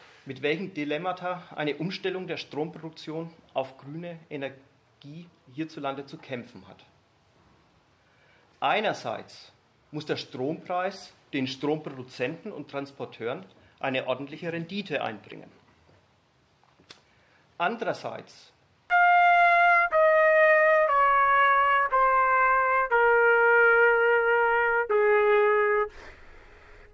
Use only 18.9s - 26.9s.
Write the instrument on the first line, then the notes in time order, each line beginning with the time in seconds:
trumpet
18.90 F5
19.91 D#5
20.88 C#5
21.91 C5
22.90 A#4
24.89 G#4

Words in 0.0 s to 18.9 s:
mit welchen Dilemmata eine Umstellung der Stromproduktion auf grüne Energie hierzulande zu kämpfen hat. Einerseits muss der Strompreis den Stromproduzenten und Transporteuren eine ordentliche Rendite einbringen. Andererseits